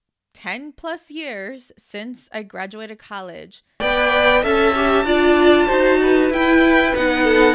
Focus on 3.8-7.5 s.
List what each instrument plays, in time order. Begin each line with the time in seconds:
3.80 cello B3, viola B4, violin D5 G5
4.42 cello C#4, viola A4, violin E5 A5
4.76 viola G4
5.04 cello D4, viola F4, violin D5
5.66 cello D#4, viola F#4, violin C5
6.02 violin B4
6.30 cello E4, viola E4, violin G5
6.95 cello B3, viola D#4, violin F#5
7.23 violin A4